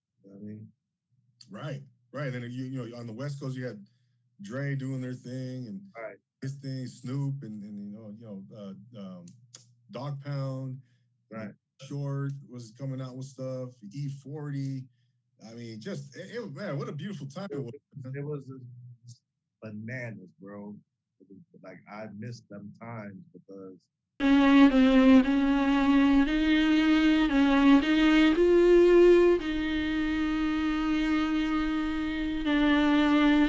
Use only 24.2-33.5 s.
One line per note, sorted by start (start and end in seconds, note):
24.20 24.70 C#4
24.70 25.22 C4
25.23 26.26 C#4
26.26 27.29 D#4
27.29 27.81 C#4
27.82 28.33 D#4
28.35 29.39 F4
29.40 32.45 D#4
32.45 33.48 D4